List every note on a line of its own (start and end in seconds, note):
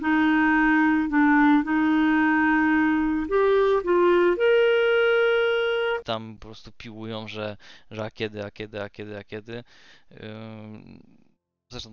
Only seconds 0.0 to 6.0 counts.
0.00 1.09 D#4
1.09 1.63 D4
1.63 3.27 D#4
3.28 3.82 G4
3.83 4.36 F4
4.36 6.00 A#4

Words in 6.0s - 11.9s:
tam po prostu piłują, że, że a kiedy, a kiedy, a kiedy, a kiedy. Yy, Zresztą